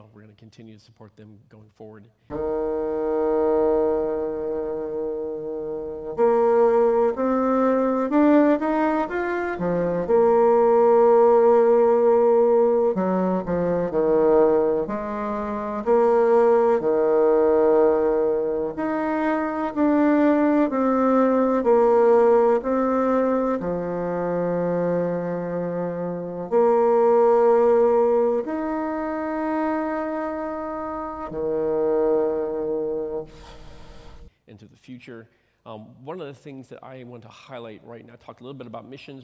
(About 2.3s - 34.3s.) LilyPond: \new Staff \with { instrumentName = "bassoon" } { \time 4/4 \tempo 4 = 62 dis1 | ais4 c'4 d'8 dis'8 f'8 f8 | ais2. fis8 f8 | dis4 gis4 ais4 dis4~ |
dis4 dis'4 d'4 c'4 | ais4 c'4 f2~ | f4 ais2 dis'4~ | dis'2 dis2 | }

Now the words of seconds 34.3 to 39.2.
into the future. Um, one of the things that I want to highlight right now, I talked a little bit about missions.